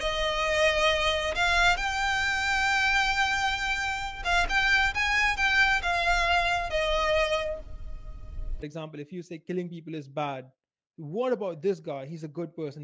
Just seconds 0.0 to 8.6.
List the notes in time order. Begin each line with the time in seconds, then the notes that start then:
0.00 D#5
1.35 F5
1.76 G5
4.24 F5
4.49 G5
4.94 G#5
5.36 G5
5.82 F5
6.70 D#5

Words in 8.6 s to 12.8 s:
example if you say killing people is bad what about this guy? He's a good person